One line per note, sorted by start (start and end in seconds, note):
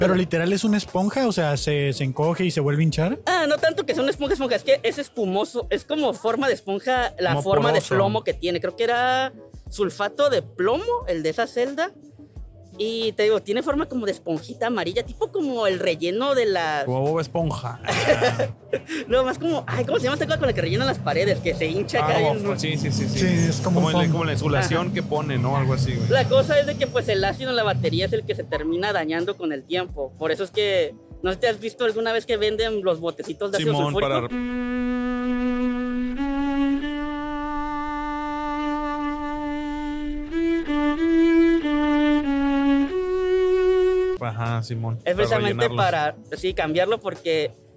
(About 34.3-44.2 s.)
34.30 36.16 B3
36.16 36.80 C#4
36.81 40.31 D4
40.31 40.63 E4
40.67 40.97 D4
40.97 41.61 E4
41.62 42.23 D4
42.23 42.87 C#4
42.89 44.16 F#4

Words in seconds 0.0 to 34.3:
Pero literal es una esponja, o sea, se, se encoge y se vuelve a hinchar. Ah, no tanto que sea una esponja, esponja, es que es espumoso, es como forma de esponja, la Como forma poroso. de plomo que tiene. Creo que era sulfato de plomo, el de esa celda. Y te digo, tiene forma como de esponjita amarilla, tipo como el relleno de las. Como Bob Esponja. No, más como. Ay, ¿cómo se llama esta cosa con la que rellenan las paredes? Que se hincha Ah, acá. sí, sí, sí, sí. Sí, es como como, el- la insulación que pone, ¿no? Algo así, güey. La cosa es de que pues el ácido en la batería es el que se termina dañando con el tiempo. Por eso es que. No sé si te has visto alguna vez que venden los botecitos de ácido Simón sulfúrico.